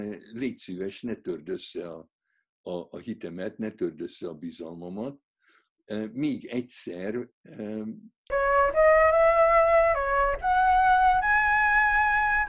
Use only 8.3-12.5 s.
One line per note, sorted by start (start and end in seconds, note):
8.30 8.72 C#5
8.73 9.11 D#5
9.11 9.94 E5
9.94 10.36 C#5
10.41 11.21 F#5
11.21 12.47 G#5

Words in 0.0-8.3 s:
légy szíves, ne törd össze a, a, a hitemet, ne törd össze a bizalmamat, még egyszer